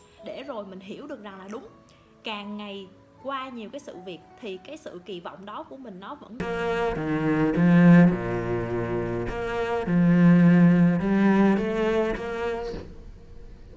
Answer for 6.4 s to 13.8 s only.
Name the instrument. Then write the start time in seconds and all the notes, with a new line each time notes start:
cello
6.40 A#3
6.96 D#3
7.55 F3
8.11 A#2
9.28 A#3
9.86 F3
10.99 G3
11.57 A3
12.15 A#3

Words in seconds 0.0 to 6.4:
Để rồi mình hiểu được rằng là đúng càng ngày qua nhiều cái sự việc thì cái sự kỳ vọng đó của mình nó vẫn